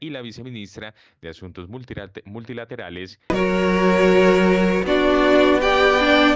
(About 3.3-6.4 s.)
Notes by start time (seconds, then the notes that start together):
3.30 F#3 F#4 A#4 C#5
4.83 B3 D4 F#4 D5
5.60 G4 D5 G5
5.99 D4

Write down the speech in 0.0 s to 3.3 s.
y la viceministra de Asuntos Multilaterales,